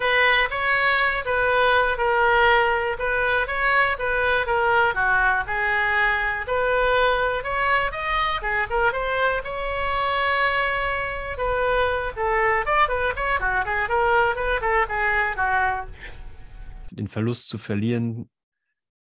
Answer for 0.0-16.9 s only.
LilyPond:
\new Staff \with { instrumentName = "oboe" } { \time 4/4 \tempo 4 = 121 b'4 cis''4. b'4. | ais'2 b'4 cis''4 | b'4 ais'4 fis'4 gis'4~ | gis'4 b'2 cis''4 |
dis''4 gis'8 ais'8 c''4 cis''4~ | cis''2. b'4~ | b'8 a'4 d''8 b'8 cis''8 fis'8 gis'8 | ais'4 b'8 a'8 gis'4 fis'4 | }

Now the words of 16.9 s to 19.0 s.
den Verlust zu verlieren,